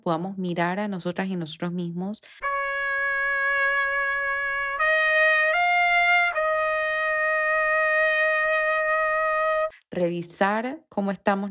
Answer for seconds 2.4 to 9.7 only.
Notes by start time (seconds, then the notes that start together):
2.42 C#5
4.78 D#5
5.53 F5
6.34 D#5